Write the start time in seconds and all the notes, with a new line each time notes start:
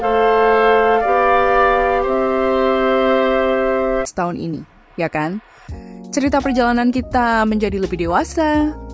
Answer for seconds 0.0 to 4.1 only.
0.00 A3 A4 C5 F5
1.00 B3 G4 D5
2.02 C4 C5 E5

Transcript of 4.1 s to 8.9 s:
setahun ini, ya kan? Cerita perjalanan kita menjadi lebih dewasa,